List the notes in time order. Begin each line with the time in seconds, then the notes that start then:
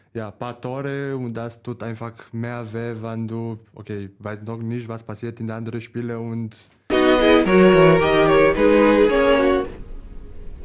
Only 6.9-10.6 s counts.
6.90 B3 D#4 F#4 D#5
7.20 E4 G#4
7.44 F#3 F#4 A#4 C#5
7.73 E3
7.99 D#3 G4 D#5
8.27 C#5
8.55 G#3 D#4 G#4 B4
9.08 A#3 C#4 C#5
9.37 F#4